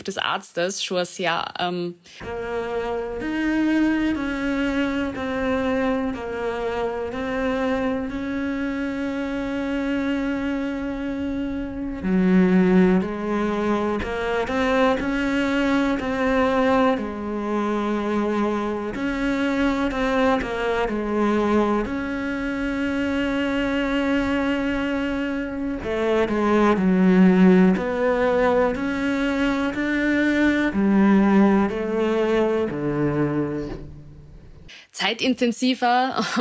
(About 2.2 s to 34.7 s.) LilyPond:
\new Staff \with { instrumentName = "cello" } { \time 4/4 \tempo 4 = 61 ais4 dis'4 cis'4 c'4 | ais4 c'4 cis'2~ | cis'2 fis4 gis4 | ais8 c'8 cis'4 c'4 gis4~ |
gis4 cis'4 c'8 ais8 gis4 | cis'1 | a8 gis8 fis4 b4 cis'4 | d'4 g4 a4 d4 | }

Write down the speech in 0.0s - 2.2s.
des Arztes schon sehr ähm,